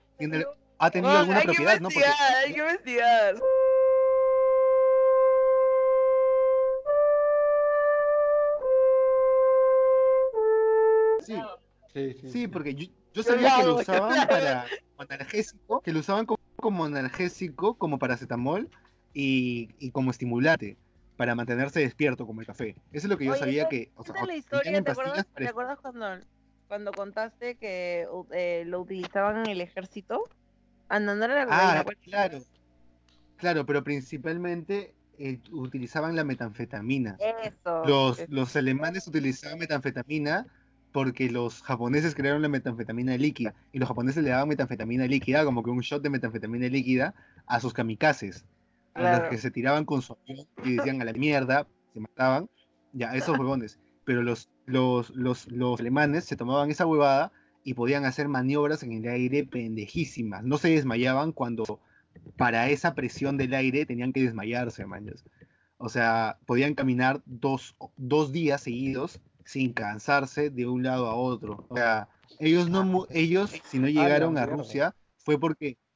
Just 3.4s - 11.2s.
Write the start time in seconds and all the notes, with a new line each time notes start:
3.40 C5
6.85 D5
8.61 C5
10.33 A4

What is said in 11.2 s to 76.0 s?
sí, Sí, sí. Sí, porque yo, sabía que lo usaban para como analgésico, que lo usaban como, como analgésico, como paracetamol y, y como estimulante para mantenerse despierto como el café. Eso es lo que yo Oye, sabía esa- que, o sea, Esa es la historia, ¿te acuerdas, ¿te acuerdas cuando, cuando contaste que eh, lo utilizaban en el ejército? No era la Ah, ¿cuál? claro. Claro, pero principalmente eh, utilizaban la metanfetamina. Eso. Los, eso. los alemanes utilizaban metanfetamina porque los japoneses crearon la metanfetamina líquida y los japoneses le daban metanfetamina líquida, como que un shot de metanfetamina líquida, a sus kamikazes, a los que se tiraban con su avión y decían a la mierda, se mataban, ya, esos huevones. Pero los, los, los, los alemanes se tomaban esa huevada y podían hacer maniobras en el aire pendejísimas. No se desmayaban cuando para esa presión del aire tenían que desmayarse, maños. O sea, podían caminar dos, dos días seguidos sin cansarse de un lado a otro. O sea, ellos no ellos si no llegaron a. Rusia fue porque